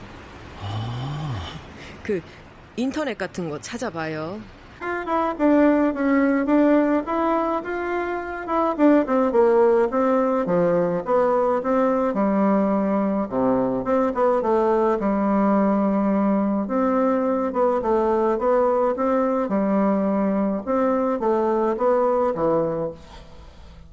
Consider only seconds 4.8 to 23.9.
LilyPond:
\new Staff \with { instrumentName = "bassoon" } { \time 4/4 \tempo 4 = 106 f'8 e'8 d'4 cis'4 d'4 | e'4 f'4. e'8 d'8 c'8 | ais4 c'4 f4 b4 | c'4 g2 c4 |
c'8 b8 a4 g2~ | g4 c'4. b8 a4 | b4 c'4 g2 | c'4 a4 b4 e4 | }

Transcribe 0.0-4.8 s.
아. 그 인터넷 같은 거 찾아봐요.